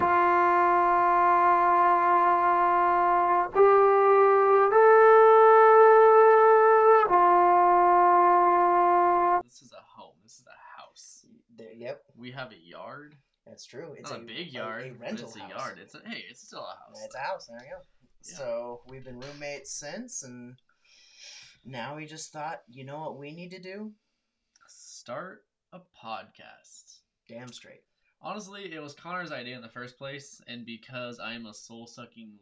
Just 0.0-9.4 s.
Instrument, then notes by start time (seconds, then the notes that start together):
trombone
0.00 F4
3.55 G4
4.71 A4
7.08 F4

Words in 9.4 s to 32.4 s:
This is a home. This is a house. There, yep, We have a yard. that's true. It's Not a, big yard. a, but rental it's a yard. It's a hey. It's still a house. It's a house. There you go. Yeah. So we've been roommates since, and now we just thought, you know what we need to do? Start a podcast. Damn straight. Honestly, it was Connor's idea in the first place, and because I'm a soul sucking